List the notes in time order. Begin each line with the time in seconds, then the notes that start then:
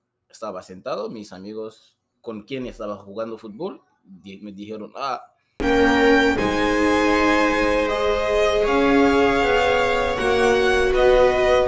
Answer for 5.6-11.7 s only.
5.60 A#3 C#4 G5
5.66 A#4
6.37 G#3 D#4 C5 G#5
7.88 G#4 D#5
8.62 C#4 C#5 F5
9.41 B3
10.16 A#3 F#4 F#5
10.92 B3 B4 D#5